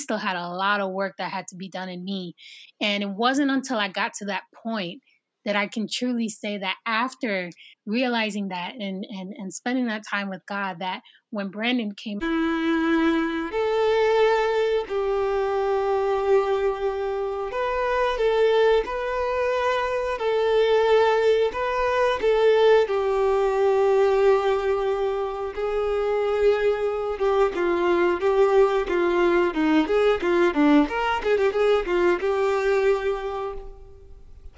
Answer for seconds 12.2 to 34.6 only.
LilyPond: \new Staff \with { instrumentName = "violin" } { \time 4/4 \tempo 4 = 90 e'2 a'2 | g'1 | b'4 a'4 b'2 | a'2 b'4 a'4 |
g'1 | gis'2~ gis'8 g'8 f'4 | g'4 f'4 dis'8 gis'8 f'8 d'8 | ais'8 gis'16 g'16 gis'8 f'8 g'2 | }